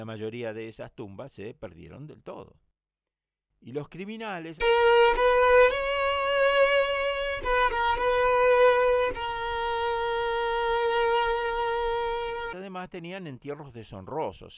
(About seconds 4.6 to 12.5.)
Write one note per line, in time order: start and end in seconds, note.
4.60 5.14 A#4
5.16 5.70 B4
5.70 7.40 C#5
7.43 7.70 B4
7.70 7.97 A#4
7.97 9.10 B4
9.14 12.53 A#4